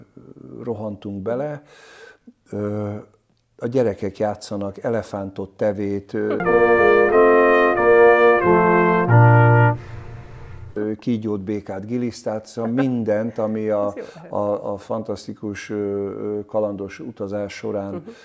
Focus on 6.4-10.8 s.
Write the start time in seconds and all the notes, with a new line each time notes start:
6.40 A#3 F4 D5
6.47 A#3
6.78 G#3
7.09 A3 C4 D#5
7.75 A#3 D5
8.40 F3 A3 C5
9.07 A#2 D4 A#4